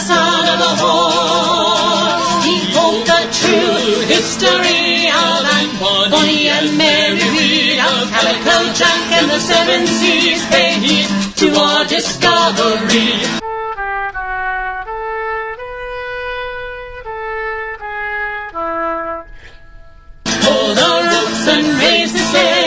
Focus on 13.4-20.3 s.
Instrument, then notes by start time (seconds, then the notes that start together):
oboe
13.40 A4
13.76 G4
14.13 F#4
14.85 A4
15.57 B4
17.04 A4
17.79 G#4
18.53 E4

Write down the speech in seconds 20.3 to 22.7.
Pull the ropes and